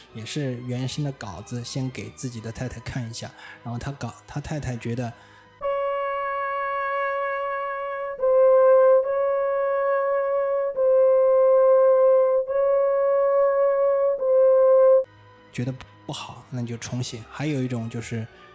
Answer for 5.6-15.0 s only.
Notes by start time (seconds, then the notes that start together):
5.61 C#5
8.18 C5
9.03 C#5
10.75 C5
12.46 C#5
14.18 C5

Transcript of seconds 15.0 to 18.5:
觉得不好，那就重写。还有一种就是